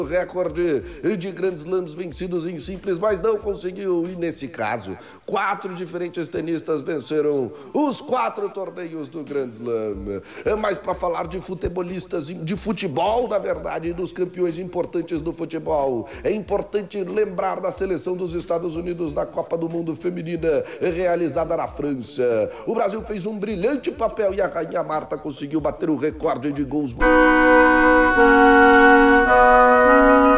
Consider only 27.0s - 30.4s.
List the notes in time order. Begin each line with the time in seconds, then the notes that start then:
27.00 B3 D#4 F#4 B4
28.15 A#3 C#4 F#5
29.23 B3 D#5
29.84 C#4